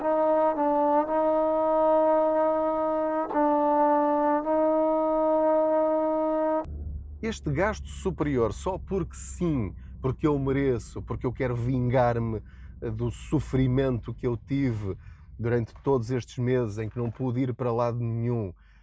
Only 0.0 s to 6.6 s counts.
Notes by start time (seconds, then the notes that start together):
0.00 D#4
0.55 D4
1.07 D#4
3.33 D4
4.43 D#4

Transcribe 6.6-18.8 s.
Este gasto superior só porque sim, porque eu mereço, porque eu quero vingar-me eh, do sofrimento que eu tive durante todos estes meses em que não pude ir para lado nenhum,